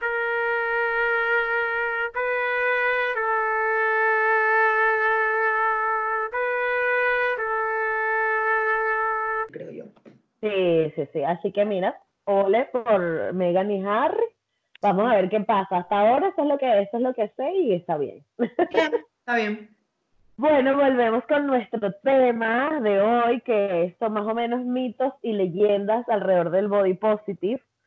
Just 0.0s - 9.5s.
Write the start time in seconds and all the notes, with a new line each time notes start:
0.01 A#4
2.14 B4
3.15 A4
6.32 B4
7.37 A4